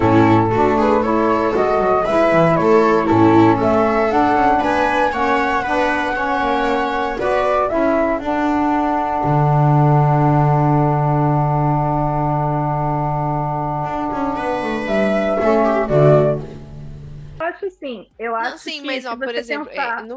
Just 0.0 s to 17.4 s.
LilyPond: <<
  \new Staff \with { instrumentName = "flute" } { \time 4/4 \tempo 4 = 117 a'4. b'8 cis''4 dis''4 | e''4 cis''4 a'4 e''4 | fis''4 gis''4 fis''2~ | fis''2 d''4 e''4 |
fis''1~ | fis''1~ | fis''1~ | fis''4 e''2 d''4 | }
  \new Staff \with { instrumentName = "viola" } { \time 4/4 e'4 fis'8 gis'8 a'2 | b'4 a'4 e'4 a'4~ | a'4 b'4 cis''4 b'4 | cis''2 b'4 a'4~ |
a'1~ | a'1~ | a'1 | b'2 a'8 g'8 fis'4 | }
  \new Staff \with { instrumentName = "saxophone" } { \time 4/4 cis'4 d'4 e'4 fis'4 | e'2 cis'2 | d'2 cis'4 d'4 | cis'2 fis'4 e'4 |
d'1~ | d'1~ | d'1~ | d'2 cis'4 a4 | }
  \new Staff \with { instrumentName = "double bass" } { \time 4/4 a,4 a2 gis8 fis8 | gis8 e8 a4 a,4 a4 | d'8 cis'8 b4 ais4 b4~ | b8 ais4. b4 cis'4 |
d'2 d2~ | d1~ | d2. d'8 cis'8 | b8 a8 g4 a4 d4 | }
>>